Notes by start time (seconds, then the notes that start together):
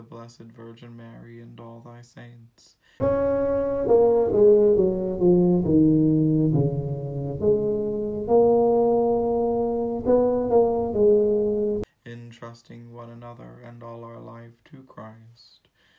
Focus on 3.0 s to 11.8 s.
3.00 C#4
3.87 A#3
4.32 G#3
4.76 F#3
5.19 F3
5.65 D#3
6.53 C#3
7.40 G#3
8.27 A#3
10.06 B3
10.50 A#3
10.93 G#3